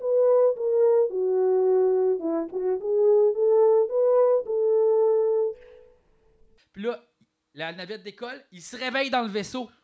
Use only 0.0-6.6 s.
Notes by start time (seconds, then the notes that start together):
0.00 B4
0.56 A#4
1.09 F#4
2.19 E4
2.52 F#4
2.80 G#4
3.34 A4
3.89 B4
4.45 A4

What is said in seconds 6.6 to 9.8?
Puis là, la navette décolle, il se réveille dans le vaisseau.